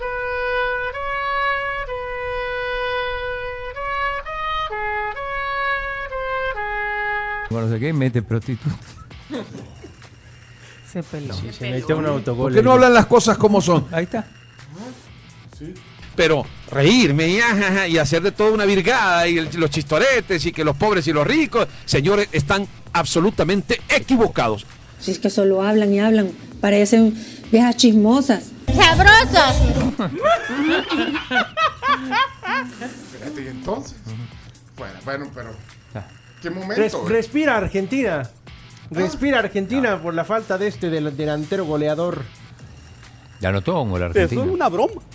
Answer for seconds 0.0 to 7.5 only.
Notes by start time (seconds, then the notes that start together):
0.00 B4
0.92 C#5
1.87 B4
3.74 C#5
4.24 D#5
4.70 G#4
5.15 C#5
6.10 C5
6.54 G#4